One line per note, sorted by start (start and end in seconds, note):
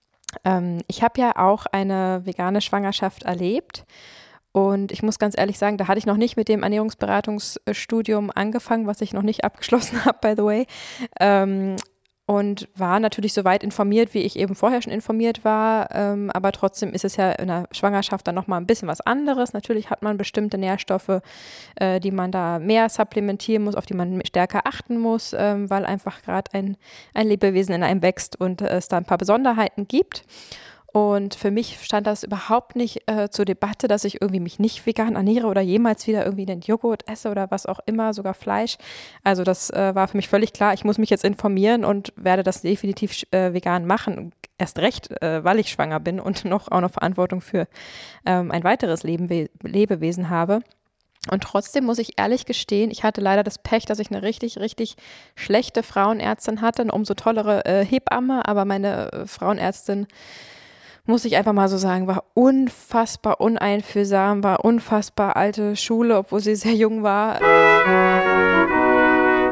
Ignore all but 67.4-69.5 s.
67.40 67.82 E3
67.40 67.81 G#4
67.40 68.24 B4
67.40 67.84 E5
67.82 68.24 F#3
67.82 68.46 F#4
67.82 68.66 C#5
68.24 68.67 F#2
68.24 68.67 A#4
68.49 68.69 E4
68.66 69.51 B2
68.66 69.51 D#4
68.66 69.51 F#4
68.66 69.51 B4